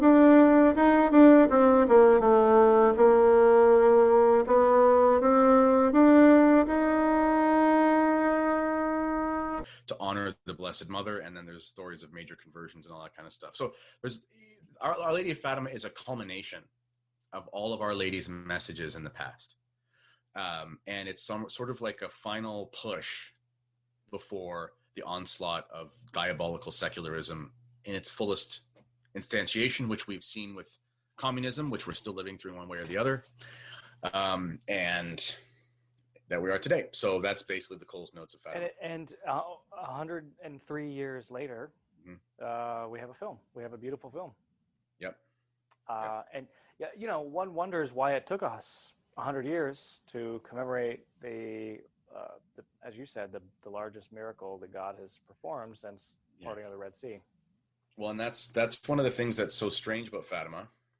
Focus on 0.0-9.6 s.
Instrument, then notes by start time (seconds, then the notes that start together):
bassoon
0.00 D4
0.75 D#4
1.11 D4
1.49 C4
1.88 A#3
2.20 A3
2.96 A#3
4.46 B3
5.21 C4
5.92 D4
6.66 D#4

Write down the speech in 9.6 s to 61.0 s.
to honor the Blessed Mother, and then there's stories of major conversions and all that kind of stuff. So there's Our, Our Lady of Fatima is a culmination of all of Our Lady's messages in the past, um, and it's some sort of like a final push before the onslaught of diabolical secularism in its fullest instantiation, which we've seen with communism, which we're still living through one way or the other, um, and that we are today. So that's basically the Coles Notes of Fatima. And, and uh, 103 years later, Mhm. uh, we have a film. We have a beautiful film. Yep. Uh, And yeah, you know, one wonders why it took us 100 years to commemorate the, uh, the as you said, the, the largest miracle that God has performed since Yeah. parting of the Red Sea. Well, and that's that's one of the things that's so strange about Fatima.